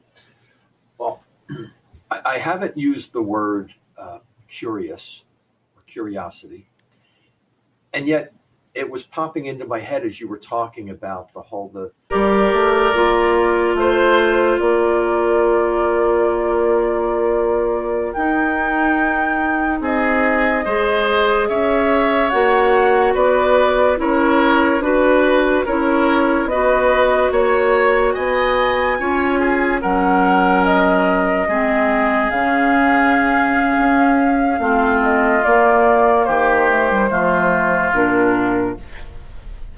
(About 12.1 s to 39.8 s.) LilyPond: <<
  \new Staff \with { instrumentName = "flute" } { \time 4/4 \tempo 4 = 72 d''2 c''4 d''4~ | d''2.~ d''16 g''8.~ | g''4~ g''16 dis''2 e''8.~ | e''16 fis''4 d''4 cis''4 b'8.~ |
b'16 cis''4 dis''4 cis''4 gis''8.~ | gis''4~ gis''16 fis''4 dis''4.~ dis''16~ | dis''16 f''2.~ f''16 dis''8 | d''4 c''2 ais'4 | }
  \new Staff \with { instrumentName = "oboe" } { \time 4/4 ais'2 c''4 ais'4~ | ais'1~ | ais'4~ ais'16 gis'4 c''4 cis''8.~ | cis''4~ cis''16 b'4 ais'4 b'8.~ |
b'16 ais'4 b'4 cis''4 dis''8.~ | dis''16 cis''8 gis'8 ais'2 gis'8.~ | gis'2. f'4~ | f'4 g'4 f'2 | }
  \new Staff \with { instrumentName = "clarinet" } { \time 4/4 g'4 f'2.~ | f'2.~ f'16 dis'8.~ | dis'2~ dis'16 gis'4.~ gis'16~ | gis'16 fis'2 e'4 fis'8.~ |
fis'16 e'4 fis'2~ fis'8.~ | fis'16 f'4 cis'2 c'8.~ | c'16 cis'2~ cis'8. c'4 | ais4. a16 g16 a4 d'4 | }
  \new Staff \with { instrumentName = "bassoon" } { \time 4/4 g8 a8 ais4 a4 ais4~ | ais2.~ ais16 dis'8.~ | dis'4~ dis'16 c'4 gis4 cis'8.~ | cis'16 ais4 b4 cis'4 d'8.~ |
d'16 cis'4 b4 ais4 b8.~ | b16 cis'4 fis2 gis8.~ | gis16 cis4.~ cis16 cis'4 a4 | ais4 dis4 f4 ais,4 | }
>>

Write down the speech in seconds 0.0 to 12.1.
well, I, I haven't used the word uh, curious or curiosity, and yet it was popping into my head as you were talking about the whole the